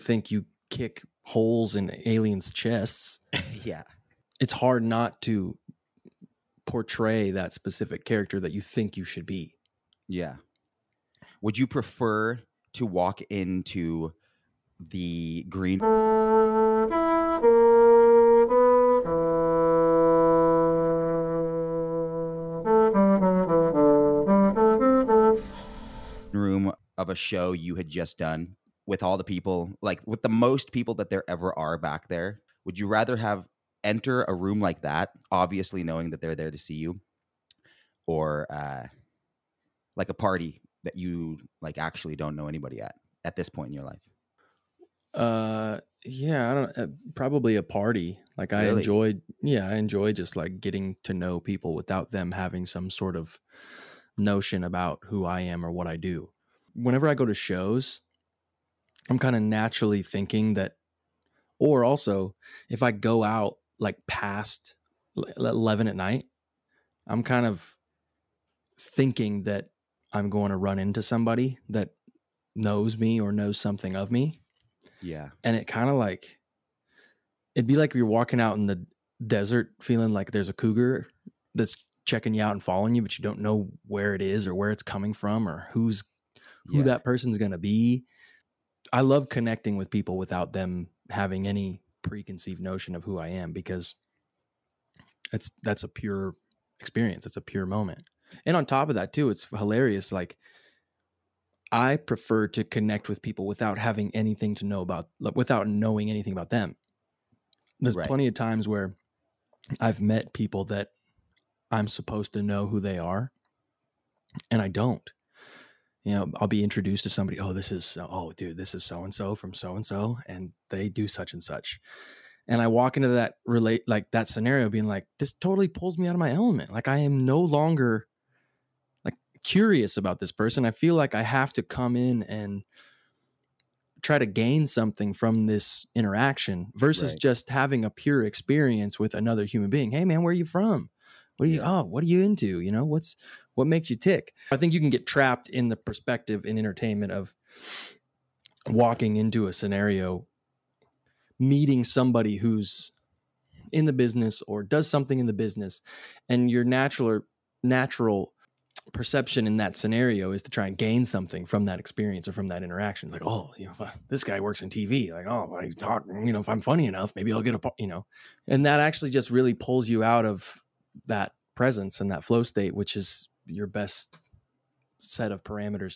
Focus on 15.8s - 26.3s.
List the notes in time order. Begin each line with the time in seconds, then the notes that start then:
15.80 A3
16.90 E4
17.41 A#3
18.47 B3
19.04 E3
22.64 A3
22.92 G3
23.19 F#3
23.46 E3
23.72 D3
24.25 G3
24.54 A3
24.78 C4
25.06 A3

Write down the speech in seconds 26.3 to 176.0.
room of a show you had just done with all the people, like with the most people that there ever are back there? Would you rather have enter a room like that, obviously knowing that they're there to see you, or uh, like a party that you like actually don't know anybody at at this point in your life? Uh, yeah, I don't. Uh, probably a party. Like I Really? enjoyed. Yeah, I enjoy just like getting to know people without them having some sort of notion about who I am or what I do. Whenever I go to shows, I'm kind of naturally thinking that, or also if I go out like past 11 at night, I'm kind of thinking that I'm going to run into somebody that knows me or knows something of me Yeah. and it kind of like it'd be like you're walking out in the desert feeling like there's a cougar that's checking you out and following you but you don't know where it is or where it's coming from or who's who Yeah. that person's going to be i love connecting with people without them having any preconceived notion of who i am because that's that's a pure experience it's a pure moment and on top of that too it's hilarious like I prefer to connect with people without having anything to know about, without knowing anything about them. There's Right. plenty of times where I've met people that I'm supposed to know who they are, and I don't. You know, I'll be introduced to somebody. Oh, this is oh, dude, this is so and so from so and so, and they do such and such. And I walk into that relate like that scenario, being like, this totally pulls me out of my element. Like I am no longer like curious about this person. I feel like I have to come in and try to gain something from this interaction versus Right. just having a pure experience with another human being. Hey man, where are you from? What are you oh, what are you into? You know, what's what makes you tick? I think you can get trapped in the perspective in entertainment of walking into a scenario meeting somebody who's in the business or does something in the business and your natural natural perception in that scenario is to try and gain something from that experience or from that interaction. Like oh you know I- this guy works in tv like oh I talk you know if i'm funny enough maybe i'll get a you know? And that actually just really pulls you out of that presence and that flow state which is your best set of parameters